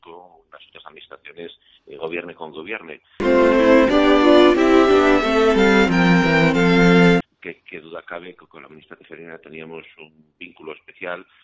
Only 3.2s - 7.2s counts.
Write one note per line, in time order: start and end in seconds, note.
3.20 3.87 A3
3.20 3.89 C4
3.20 3.54 F4
3.20 3.89 C5
3.58 3.88 E4
3.88 4.55 B3
3.88 4.55 D4
3.88 4.22 G4
3.88 4.56 D5
4.22 4.55 F4
4.55 4.88 C4
4.55 4.88 E4
4.55 5.21 G4
4.55 5.56 E5
4.88 5.23 B3
4.88 5.21 D4
5.21 5.55 A3
5.21 7.21 C4
5.21 5.88 A4
5.55 5.88 G3
5.55 5.90 F5
5.88 6.21 F3
5.88 6.54 A#4
5.88 6.54 G5
6.23 6.54 E3
6.54 7.21 F3
6.54 7.21 A4
6.54 7.20 F5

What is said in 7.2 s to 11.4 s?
que, duda cabe que con la ministra Tejerina teníamos un vínculo especial.